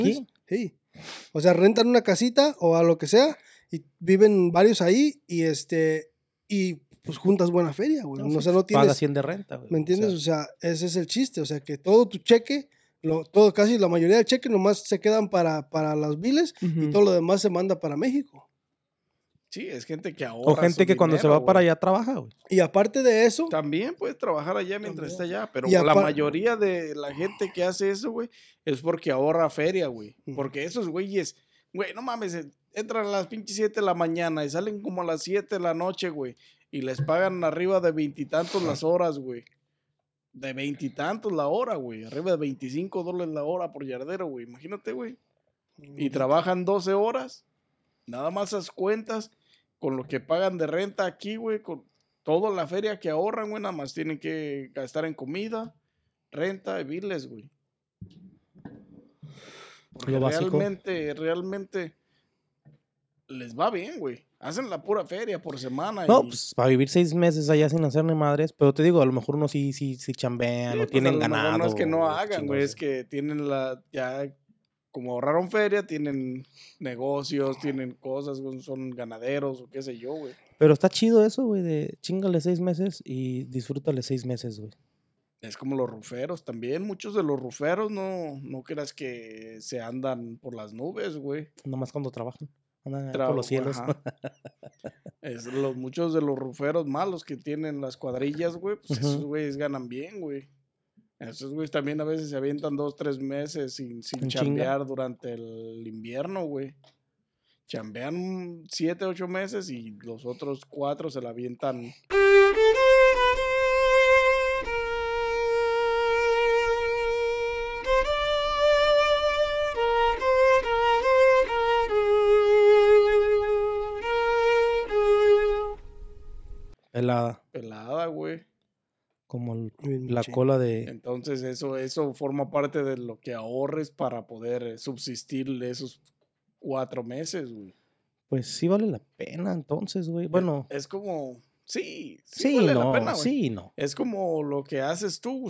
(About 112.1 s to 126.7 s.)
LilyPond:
\new Staff \with { instrumentName = "violin" } { \time 4/4 \tempo 4 = 141 g'4 a'8 c''4 b'8 c''4~ | c''2 ais'2~ | ais'1~ | ais'4. c''8 d''2~ |
d''2 ais'4 c''4 | ais'4 c''4 ais'4 gis'4~ | gis'1 | ais'2 gis'2 | }